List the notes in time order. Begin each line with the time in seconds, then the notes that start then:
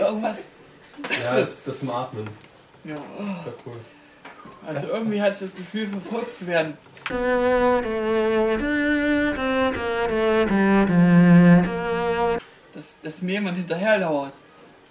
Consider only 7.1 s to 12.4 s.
7.10 B3
7.83 A3
8.59 D4
9.35 C4
9.75 A#3
10.09 A3
10.49 G3
10.88 F3
11.65 A#3